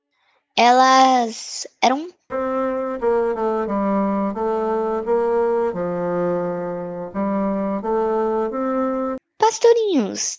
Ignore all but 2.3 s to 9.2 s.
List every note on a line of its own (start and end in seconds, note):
2.30 2.99 C4
3.01 3.34 A#3
3.34 3.66 A3
3.66 4.33 G3
4.33 5.02 A3
5.05 5.73 A#3
5.73 7.11 F3
7.13 7.82 G3
7.82 8.50 A3
8.50 9.18 C4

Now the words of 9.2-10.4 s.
pastorinhos.